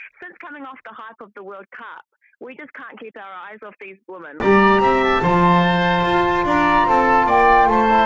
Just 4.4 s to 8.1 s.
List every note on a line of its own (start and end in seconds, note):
4.40 4.79 G3
4.40 5.24 G4
4.40 4.81 D5
4.40 5.03 A#5
4.79 5.20 C4
4.79 5.22 E5
5.03 6.46 A5
5.22 6.04 F3
5.22 7.89 F4
5.22 6.45 C5
6.04 6.44 F4
6.44 6.85 D4
6.44 6.87 D5
6.44 6.88 A#5
6.86 7.26 C4
6.86 7.26 A4
6.86 7.29 A5
7.26 7.67 A#3
7.26 7.67 D5
7.26 7.68 G5
7.67 8.06 A3
7.67 8.06 C5
7.67 8.06 A5
7.89 8.06 E4